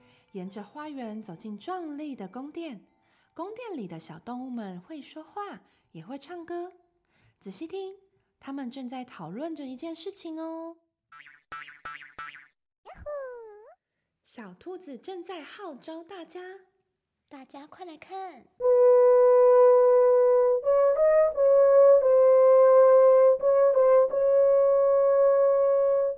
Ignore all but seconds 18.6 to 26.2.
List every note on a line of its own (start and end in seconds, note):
18.60 20.63 B4
20.63 20.96 C#5
20.96 21.30 D#5
21.34 22.01 C#5
22.01 23.39 C5
23.40 23.74 C#5
23.74 24.08 C5
24.10 26.17 C#5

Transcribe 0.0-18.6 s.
沿着花园走进壮丽的宫殿，宫殿里的小动物们会说话，也会唱歌。仔细听，他们正在讨论着一件事情哦。小兔子正在号召大家，大家快来看。